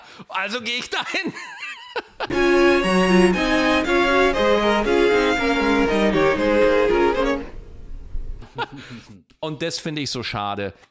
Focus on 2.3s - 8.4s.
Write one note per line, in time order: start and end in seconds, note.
2.30 2.83 C#4
2.30 2.82 F4
2.30 3.32 C#5
2.30 2.83 G#5
2.83 3.34 F#3
2.83 3.08 F#4
2.83 3.33 A#5
3.08 3.33 F4
3.33 3.84 C4
3.33 3.84 D#4
3.33 3.85 D#5
3.33 3.83 G#5
3.84 4.36 C#4
3.84 4.07 F4
3.84 4.32 C#5
3.84 4.33 F5
4.07 4.33 F#4
4.32 4.85 G#3
4.32 4.84 G#4
4.32 4.58 C5
4.32 4.84 D#5
4.62 4.84 A#4
4.84 5.10 C#4
4.84 5.11 F4
4.84 5.35 G#4
4.84 5.87 F5
5.11 5.37 C4
5.11 5.37 D#4
5.37 5.59 A#3
5.37 5.88 C#4
5.37 6.12 A#4
5.59 5.84 G#3
5.87 6.14 G3
5.87 6.88 D#4
5.87 6.13 D#5
6.12 6.36 D#3
6.12 6.37 G4
6.12 6.37 C#5
6.36 6.62 G#3
6.36 7.39 G#4
6.36 6.88 C5
6.64 6.89 A#3
6.88 7.15 C#4
6.88 7.13 F4
6.88 7.14 A#4
7.15 7.40 A#3
7.15 7.42 C#4
7.15 7.24 C5
7.24 7.37 C#5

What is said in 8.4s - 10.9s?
und das finde ich so schade,